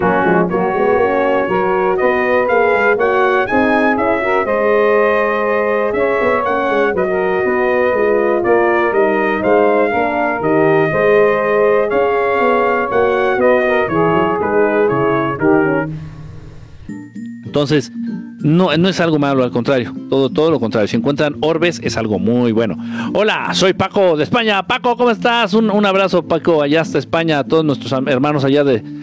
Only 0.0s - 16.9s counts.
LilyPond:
<<
  \new Staff \with { instrumentName = "trumpet" } { \time 4/4 \tempo 4 = 121 fis'4 cis''2. | dis''4 f''4 fis''4 gis''4 | e''4 dis''2. | e''4 fis''4 dis''2~ |
dis''4 d''4 dis''4 f''4~ | f''4 dis''2. | f''2 fis''4 dis''4 | cis''4 b'4 cis''4 ais'4 | }
  \new Staff \with { instrumentName = "saxophone" } { \time 4/4 cis'4 fis'2 ais'4 | b'2 cis''4 gis'4~ | gis'8 ais'8 c''2. | cis''2 b'16 ais'8. b'4~ |
b'4 ais'2 c''4 | ais'2 c''2 | cis''2. b'8 ais'8 | gis'2. g'4 | }
  \new Staff \with { instrumentName = "horn" } { \time 4/4 ais8 gis8 ais8 b8 cis'4 fis'4~ | fis'4 gis'4 fis'4 dis'4 | e'8 fis'8 gis'2.~ | gis'4 cis'4 fis'2 |
f'2 dis'2 | d'4 g'4 gis'2~ | gis'2 fis'2 | e'4 dis'4 e'4 dis'8 cis'8 | }
  \new Staff \with { instrumentName = "tuba" } { \time 4/4 fis8 f8 fis8 gis8 ais4 fis4 | b4 ais8 gis8 ais4 c'4 | cis'4 gis2. | cis'8 b8 ais8 gis8 fis4 b4 |
gis4 ais4 g4 gis4 | ais4 dis4 gis2 | cis'4 b4 ais4 b4 | e8 fis8 gis4 cis4 dis4 | }
>>